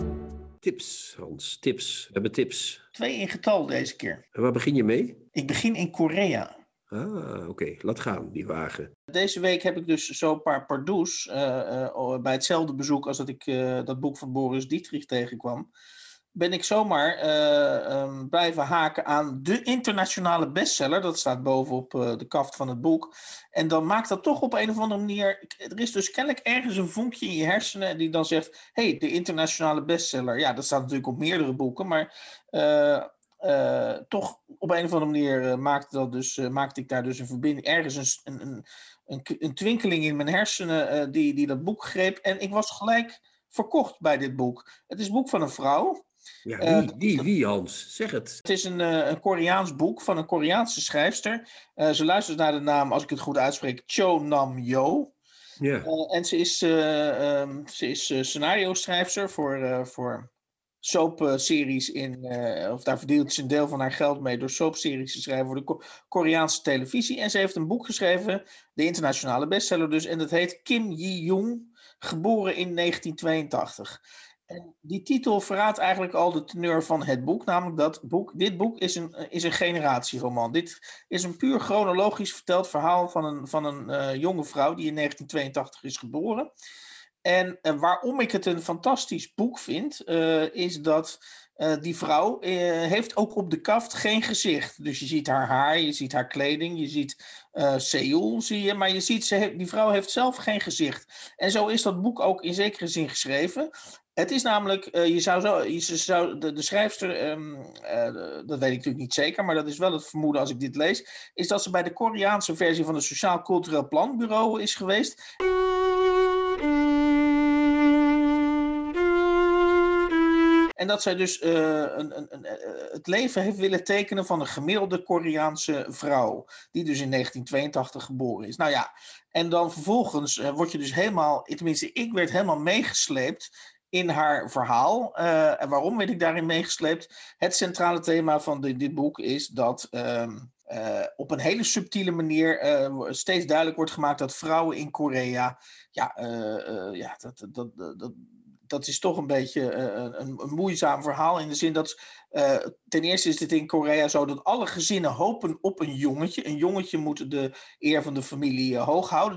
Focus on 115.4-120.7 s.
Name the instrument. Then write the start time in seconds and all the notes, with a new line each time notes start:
violin
115.40 F#4
116.60 D4
118.94 F4
120.10 E4